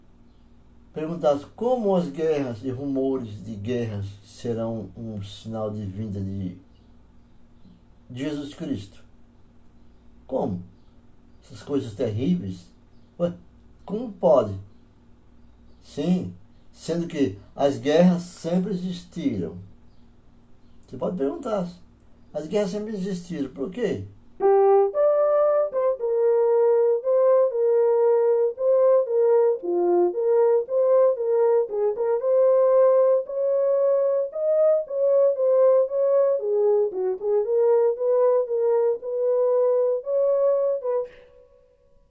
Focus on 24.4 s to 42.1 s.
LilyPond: \new Staff \with { instrumentName = "horn" } { \time 4/4 \tempo 4 = 115 g'4 d''4. c''8 ais'4~ | ais'4 c''4 ais'2 | c''4 ais'4 f'4 ais'4 | c''4 ais'4 gis'8 ais'8 c''4~ |
c''4 cis''2 dis''4 | cis''4 c''4 cis''4 gis'4 | fis'8 gis'8 ais'4 b'4 ais'4 | b'2 cis''4. b'8 | }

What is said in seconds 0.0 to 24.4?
perguntasse como as guerras e rumores de guerras serão um sinal de vinda de, Jesus Cristo. Como? Essas coisas terríveis? Ué, como pode? Sim, sendo que as guerras sempre existiram. Você pode perguntar. As guerras sempre existiram. Por quê?